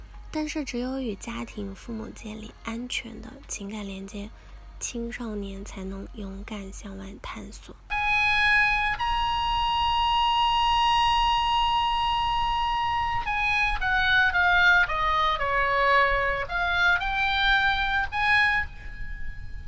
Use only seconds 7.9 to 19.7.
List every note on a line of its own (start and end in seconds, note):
7.90 8.97 G#5
8.98 13.25 A#5
13.25 13.79 G#5
13.81 14.33 F#5
14.33 14.86 F5
14.88 15.38 D#5
15.38 16.45 C#5
16.48 16.99 F5
16.99 18.06 G5
18.12 18.65 G#5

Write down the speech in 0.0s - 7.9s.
但是，只有与家庭、父母建立安全的情感连接，青少年才能勇敢向外探索，